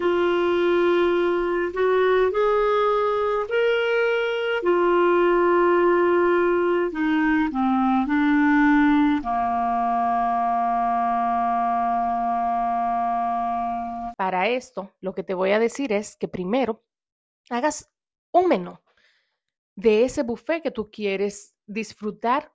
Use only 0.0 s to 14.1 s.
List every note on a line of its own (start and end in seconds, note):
0.00 1.72 F4
1.73 2.31 F#4
2.31 3.46 G#4
3.49 4.63 A#4
4.63 6.91 F4
6.91 7.49 D#4
7.50 8.06 C4
8.06 9.22 D4
9.22 14.12 A#3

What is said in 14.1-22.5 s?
para esto, lo que te voy a decir es que primero hagas un menú de ese buffet que tú quieres disfrutar